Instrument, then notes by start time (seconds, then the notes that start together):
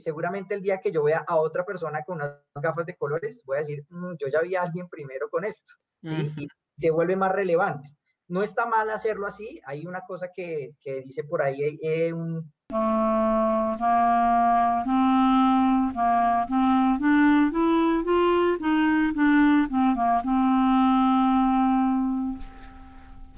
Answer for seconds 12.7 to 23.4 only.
clarinet
12.70 A3
13.79 A#3
14.85 C4
15.93 A#3
16.47 C4
16.99 D4
17.51 E4
18.04 F4
18.59 D#4
19.14 D4
19.69 C4
19.95 A#3
20.23 C4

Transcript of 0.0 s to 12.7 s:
Seguramente el día que yo vea a otra persona con unas gafas de colores, voy a decir, mm, yo ya vi a alguien primero con esto. ¿sí? Y se vuelve más relevante. No está mal hacerlo así. Hay una cosa que, que dice por ahí eh, un,